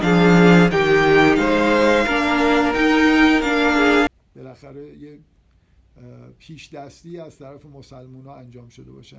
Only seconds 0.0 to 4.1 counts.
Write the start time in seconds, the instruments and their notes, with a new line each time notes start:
0.00 cello F3, viola D4, violin G#4 F5
0.70 cello D#3, viola D#4, violin G4 G5
1.35 cello G#3, violin C5 F5
2.04 cello A#3, viola D4, violin A#4
2.73 viola D#4, cello D#4, violin G5
3.41 cello A#3, viola D4, violin F5
3.76 violin G#4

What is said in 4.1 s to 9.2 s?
بالاخره یه پیش دستی از طرف مسلمون انجام شده باشه.